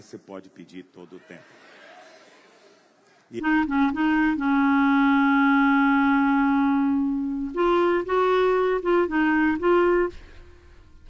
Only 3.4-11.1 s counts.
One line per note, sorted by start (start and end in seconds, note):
3.40 3.65 D#4
3.66 3.91 C#4
3.92 4.36 D#4
4.36 7.51 C#4
7.54 8.04 F4
8.05 8.81 F#4
8.82 9.07 F4
9.07 9.57 D#4
9.59 10.09 F4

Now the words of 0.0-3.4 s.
você pode pedir todo o tempo. E